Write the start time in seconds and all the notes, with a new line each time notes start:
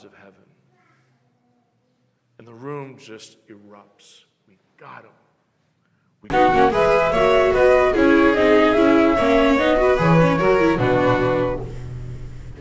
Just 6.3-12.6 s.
6.30 B3 D#4 F#4 F#5
6.52 A#3 C#4
6.70 G#3 G#4 B4 E5
7.11 A#3 F#4 C#5
7.53 B3 B4 D#5
7.92 C#4 E4 G#4 C#5
8.34 C4 D#4 D#5
8.73 C#4 E4 E5
9.15 A#3 C#4 C#5
9.57 B3 D#4 D#5
9.76 F#4 B4
9.97 E3 G#4 C#5
10.20 C#4
10.38 F#3 F#4 A#4
10.60 E4
10.78 B2 D4 F#4 B4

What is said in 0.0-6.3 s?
of heaven. And the room just erupts. We got him. We